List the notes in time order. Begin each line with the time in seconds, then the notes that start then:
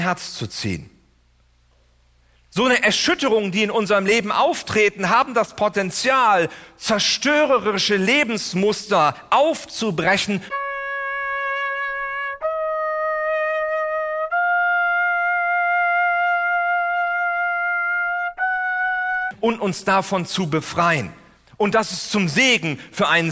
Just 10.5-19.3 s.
10.50 C#5
12.41 D#5
14.30 F5
18.37 F#5